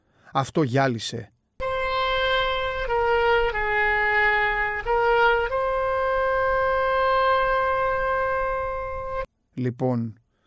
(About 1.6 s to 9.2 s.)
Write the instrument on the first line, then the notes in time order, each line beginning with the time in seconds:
oboe
1.60 C5
2.87 A#4
3.52 G#4
4.85 A#4
5.50 C5